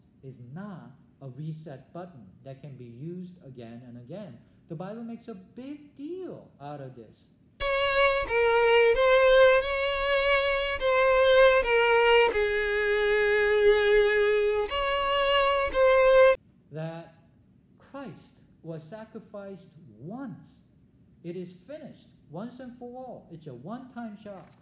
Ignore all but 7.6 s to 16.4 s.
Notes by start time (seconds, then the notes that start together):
7.60 C#5
8.27 A#4
8.95 C5
9.61 C#5
10.79 C5
11.62 A#4
12.32 G#4
14.69 C#5
15.72 C5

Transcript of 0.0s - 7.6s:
is not a reset button that can be used again and again. The Bible makes a big deal out of this